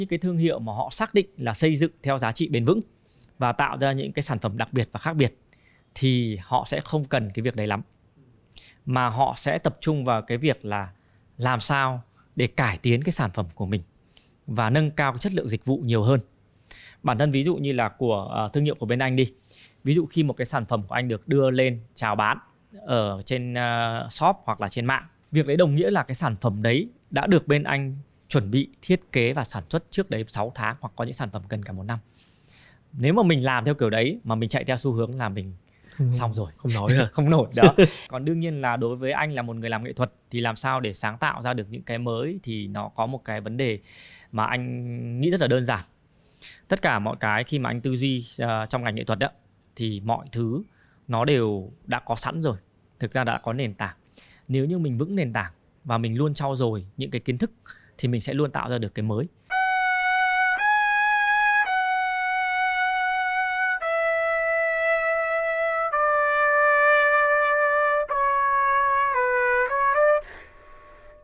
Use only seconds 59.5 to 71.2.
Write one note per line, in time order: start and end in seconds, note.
59.50 60.57 F#5
60.58 61.65 G#5
61.65 63.80 F#5
63.81 65.91 E5
65.91 68.05 D5
68.09 69.14 C#5
69.14 69.67 B4
69.68 69.94 C#5
69.94 70.21 D5